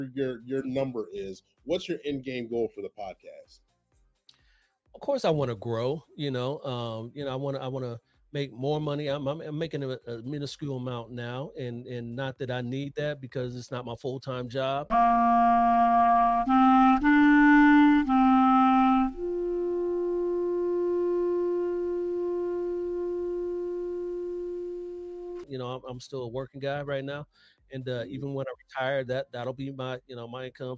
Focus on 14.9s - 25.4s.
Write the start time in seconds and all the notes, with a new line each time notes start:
14.90 A#3
16.46 C4
17.01 D4
18.05 C4
19.10 F4